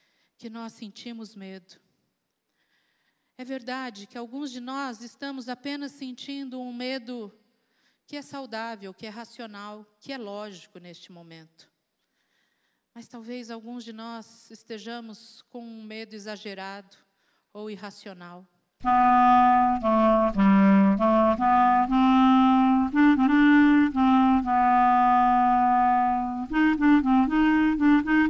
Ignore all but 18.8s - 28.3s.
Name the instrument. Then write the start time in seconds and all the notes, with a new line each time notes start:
clarinet
18.83 B3
19.81 A3
20.34 G3
20.97 A3
21.37 B3
21.87 C4
22.92 D4
23.16 C4
23.27 D4
23.92 C4
24.43 B3
26.49 D#4
26.77 D4
27.01 C4
27.27 D#4
27.77 D4
28.03 D#4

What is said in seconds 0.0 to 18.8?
que nós sentimos medo. É verdade que alguns de nós estamos apenas sentindo um medo que é saudável, que é racional, que é lógico neste momento. Mas talvez alguns de nós estejamos com um medo exagerado ou irracional.